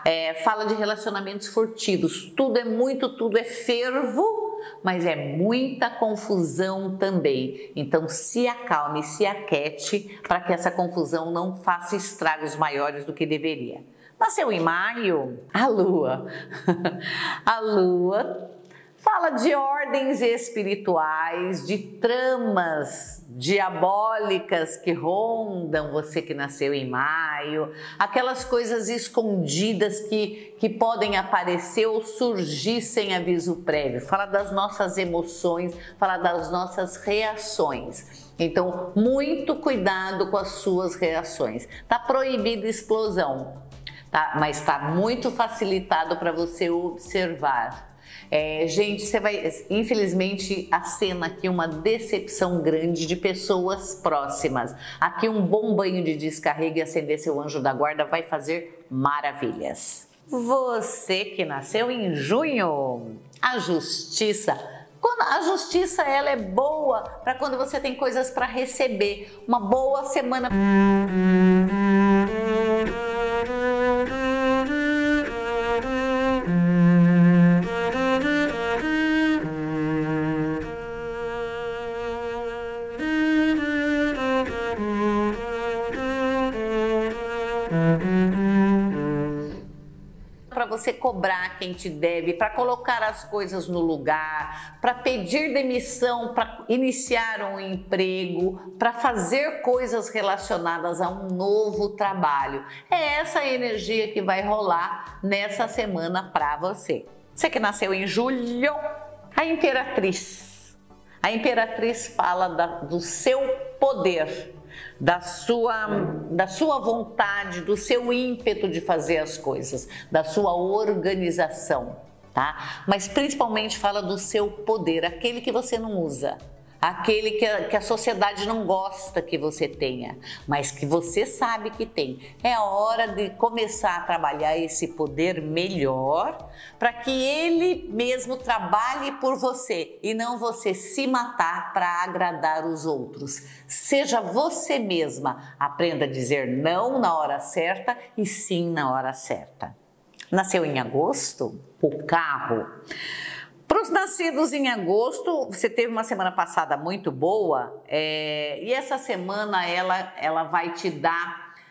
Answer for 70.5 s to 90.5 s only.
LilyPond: \new Staff \with { instrumentName = "cello" } { \time 4/4 \tempo 4 = 101 g4 fis4 g4 a4 | ais4 b4 c'4 d'4 | ais4 c'4 f2 | ais8 c'8 d'8 ais8 dis'4 dis4~ |
dis4 ais2.~ | ais4 dis'4 d'4 c'8 ais8 | gis4 ais4 c'4 a4 | ais4 e8 fis8 g4 d4 | }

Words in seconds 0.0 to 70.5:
É, fala de relacionamentos furtivos, tudo é muito, tudo é fervo mas é muita confusão também. Então se acalme, se aquete para que essa confusão não faça estragos maiores do que deveria. Nasceu em maio, a lua. a lua Fala de ordens espirituais, de tramas diabólicas que rondam você que nasceu em maio, aquelas coisas escondidas que, que podem aparecer ou surgir sem aviso prévio. Fala das nossas emoções, fala das nossas reações. Então, muito cuidado com as suas reações. Tá proibida explosão, tá? mas está muito facilitado para você observar é, gente, você vai, infelizmente, a cena aqui uma decepção grande de pessoas próximas. Aqui um bom banho de descarrego e acender seu anjo da guarda vai fazer maravilhas. Você que nasceu em junho, a justiça a justiça ela é boa para quando você tem coisas para receber, uma boa semana